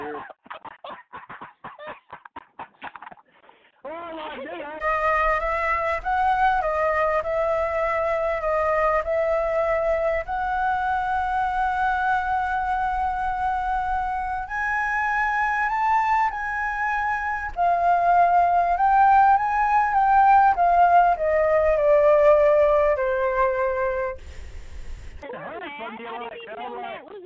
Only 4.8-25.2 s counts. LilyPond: \new Staff \with { instrumentName = "flute" } { \time 4/4 \tempo 4 = 99 dis''4 e''4 fis''4 dis''4 | e''2 dis''4 e''4~ | e''4 fis''2.~ | fis''1 |
gis''2 a''4 gis''4~ | gis''4 f''2 g''4 | gis''4 g''4 f''4 dis''4 | d''2 c''2 | }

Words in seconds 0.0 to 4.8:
here. Oh, I I did. I